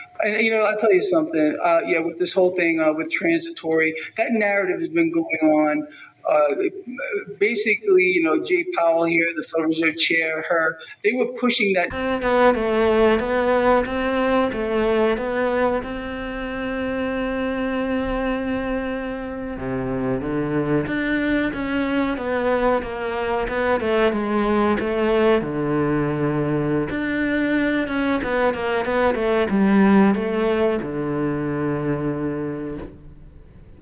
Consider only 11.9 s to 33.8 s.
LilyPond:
\new Staff \with { instrumentName = "cello" } { \time 4/4 \tempo 4 = 92 c'8 b8 a4 b4 c'4 | a4 b4 c'2~ | c'2.~ c'8. c16~ | c8. d4 d'4 cis'4 b16~ |
b8. ais4 b8 a8 gis4 a16~ | a8. d2~ d16 d'4~ | d'8 cis'8 b8 ais8 b8 a8 g4 | a4 d2. | }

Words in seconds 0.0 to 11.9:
And you know, I'll tell you something. Uh, yeah, with this whole thing uh, with transitory, that narrative has been going on uh, basically, you know, Jay Powell here, the Federal Reserve Chair, her, they were pushing that